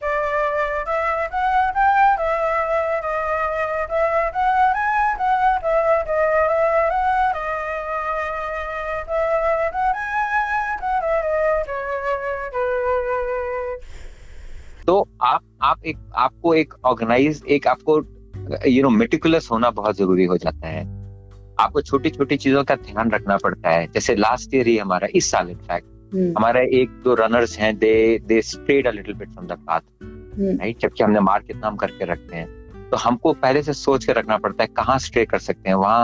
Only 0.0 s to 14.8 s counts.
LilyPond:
\new Staff \with { instrumentName = "flute" } { \time 4/4 \tempo 4 = 139 d''2 e''4 fis''4 | g''4 e''2 dis''4~ | dis''4 e''4 fis''4 gis''4 | fis''4 e''4 dis''4 e''4 |
fis''4 dis''2.~ | dis''4 e''4. fis''8 gis''4~ | gis''4 fis''8 e''8 dis''4 cis''4~ | cis''4 b'2. | }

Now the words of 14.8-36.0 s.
तो आप आप एक आपको एक organise एक आपको you know meticulous होना बहुत ज़रूरी हो जाता है। आपको छोटी छोटी चीज़ों का ध्यान रखना पड़ता है। जैसे लास्ट ईयर ही हमारा इस साल इनफैक्ट hmm. हमारे एक दो रनर्स हैं they they strayed a little bit from the path right जबकि हमने मार्केट नाम करके रखते हैं। तो हमको पहले से सोच के रखना पड़ता है कहाँ स्टे कर सकते हैं। वहाँ